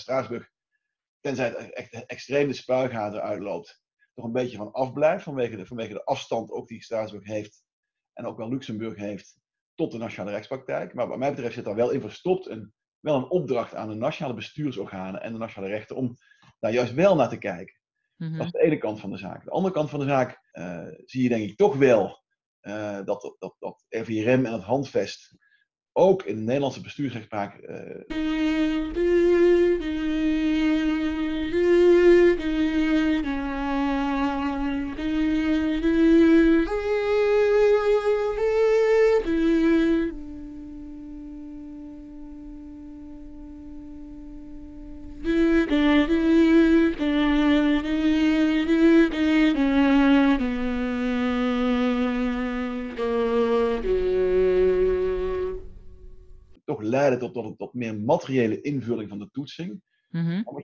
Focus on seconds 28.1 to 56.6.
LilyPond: \new Staff \with { instrumentName = "viola" } { \time 4/4 \tempo 4 = 70 dis'4 f'4 dis'2 | f'4 dis'4 cis'2 | dis'4 e'4 gis'2 | a'4 e'4 d'2~ |
d'1 | e'8 d'8 e'4 d'4 dis'4 | e'8 dis'8 cis'4 b2~ | b4 ais4 fis2 | }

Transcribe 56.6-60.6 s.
toch leiden tot, tot, tot meer materiële invulling van de toetsing. Want